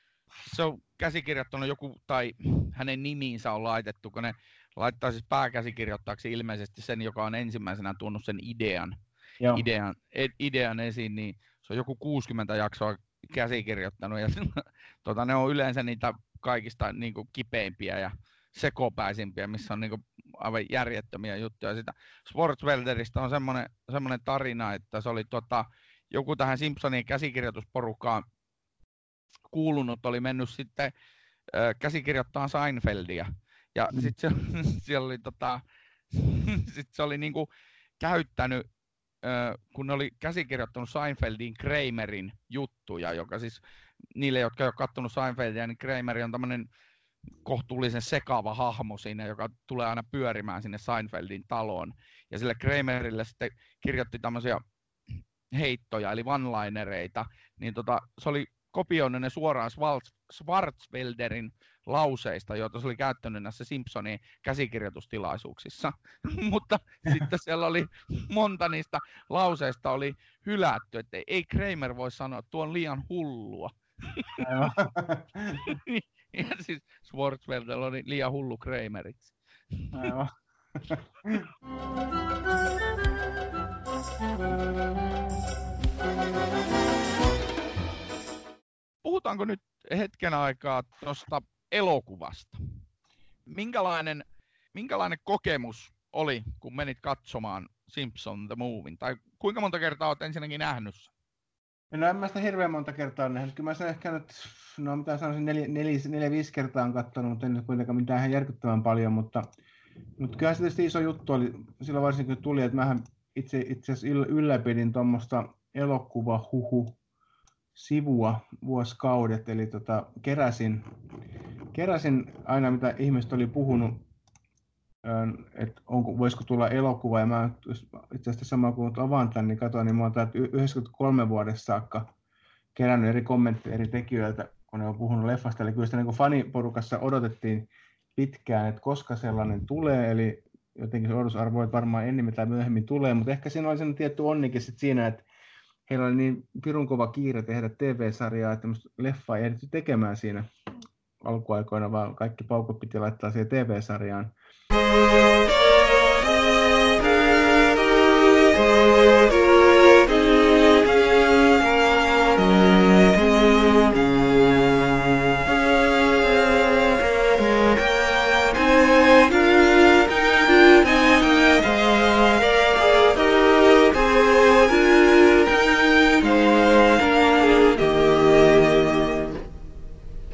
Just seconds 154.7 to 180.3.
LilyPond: <<
  \new Staff \with { instrumentName = "violin" } { \time 4/4 \tempo 4 = 78 dis''4 d''8 dis''4. f''4 | dis''2 cis''4 dis''4 | f''2 dis''2 | f''1~ |
f''4 g''4 gis''4 f''4 | g''4 gis''8 g''8 f''2 | dis''4 gis''2 g''4 | f''2 dis''2 | }
  \new Staff \with { instrumentName = "violin" } { \time 4/4 c''4 cis''4 dis''4 ais'4~ | ais'4 c''4 ais'4 gis'4~ | gis'4 ais'2 gis'4~ | gis'2 cis''2~ |
cis''2 c''4 ais'4~ | ais'4 dis''2 d''4 | ais'4 c''4 ais'2 | c''4 ais'8 gis'8 g'2 | }
  \new Staff \with { instrumentName = "viola" } { \time 4/4 gis'4 ais'4 gis'2 | g'4 gis'4 f'4 dis'4 | cis'2. c'4 | cis'2 gis'2 |
ais'2 dis'4 f'4 | dis'8 f'8 dis'4 c''4 ais'8 gis'8 | g'4 gis'4 f'4 dis'4~ | dis'4 d'4 ais2 | }
  \new Staff \with { instrumentName = "cello" } { \time 4/4 gis4 ais4 c'4 d'4 | dis'4 gis4 ais4 c'4 | cis'4 ais4 fis4 gis4 | cis2 cis'4 c'4 |
ais8 gis8 ais4 c'4 d'4 | dis'8 d'8 c'8 ais8 gis4 ais4 | dis'4 c'4 d'4 dis'4 | gis4 ais4 dis2 | }
>>